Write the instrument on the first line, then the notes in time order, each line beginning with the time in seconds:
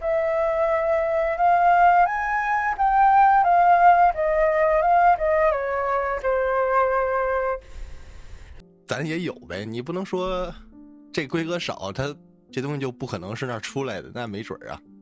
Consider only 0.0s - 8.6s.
flute
0.00 E5
1.37 F5
2.05 G#5
2.77 G5
3.43 F5
4.13 D#5
4.82 F5
5.17 D#5
5.51 C#5
6.22 C5